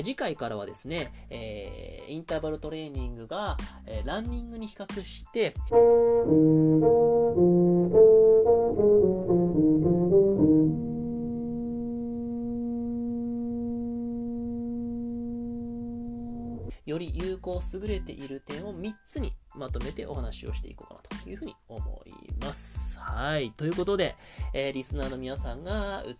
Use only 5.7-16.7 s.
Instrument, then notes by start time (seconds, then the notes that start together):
tuba
5.71 A#3
6.27 D#3
6.81 A#3
7.35 F3
7.93 A3
8.45 A#3
8.77 G#3
9.00 F#3
9.28 F3
9.53 D#3
9.84 F3
10.09 G3
10.38 D#3
10.65 A#3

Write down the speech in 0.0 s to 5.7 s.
次回からはですね、えー、インターバルトレーニングが、えー、ランニングに比較して、